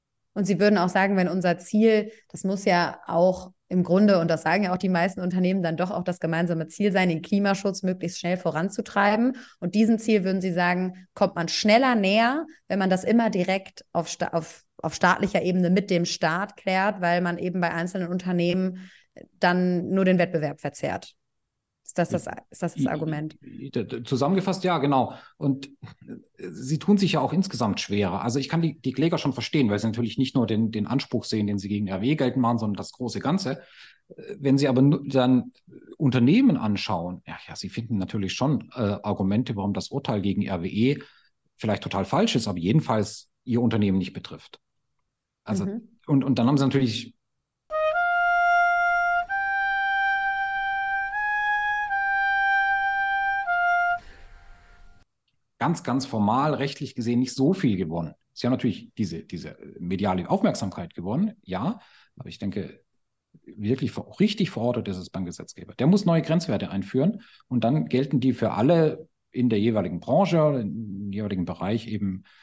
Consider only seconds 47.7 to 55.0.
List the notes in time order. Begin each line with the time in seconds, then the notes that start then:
47.70 D#5
47.92 F5
49.28 G5
51.11 G#5
51.88 G5
53.45 F5